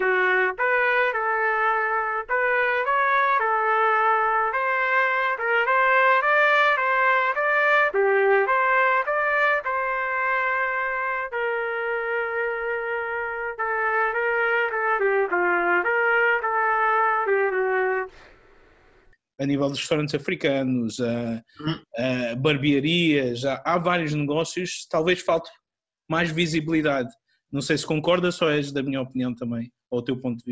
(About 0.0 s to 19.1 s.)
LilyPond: \new Staff \with { instrumentName = "trumpet" } { \time 4/4 \tempo 4 = 106 fis'4 b'4 a'2 | b'4 cis''4 a'2 | c''4. ais'8 c''4 d''4 | c''4 d''4 g'4 c''4 |
d''4 c''2. | ais'1 | a'4 ais'4 a'8 g'8 f'4 | ais'4 a'4. g'8 fis'4 | }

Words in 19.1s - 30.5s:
a nível de restaurantes africanos, a, a barbearias, há, há, vários negócios, talvez falte mais visibilidade. Não sei se concordas ou és da minha opinião também, ou o teu ponto de